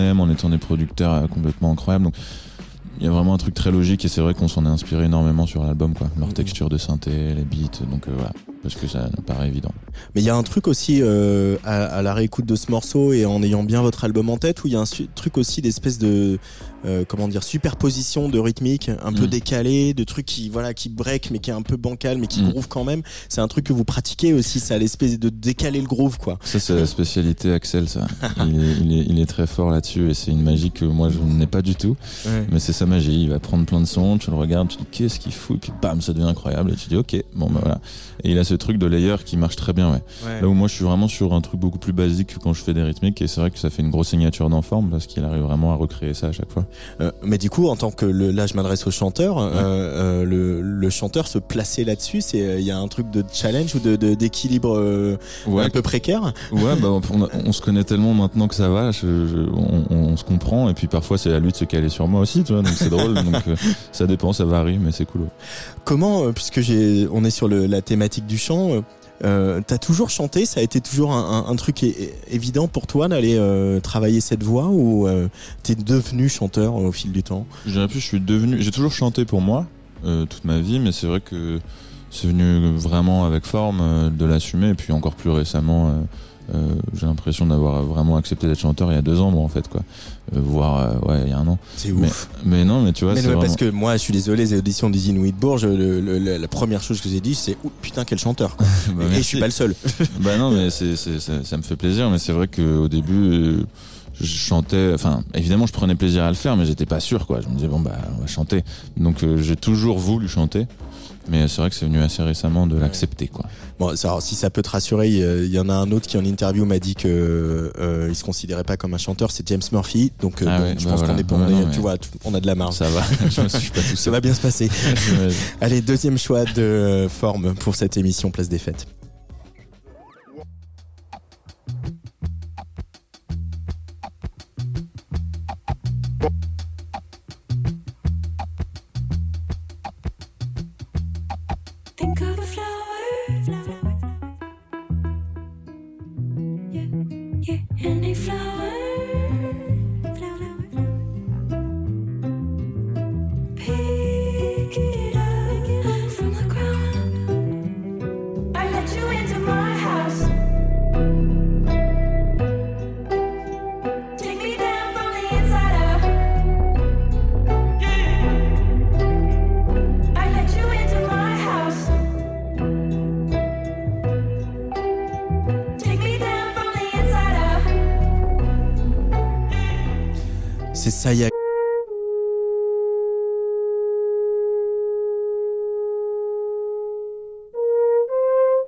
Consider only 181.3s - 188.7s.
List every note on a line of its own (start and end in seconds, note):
181.30 181.87 A#4
181.87 187.53 G#4
187.53 188.08 A#4
188.08 188.65 C5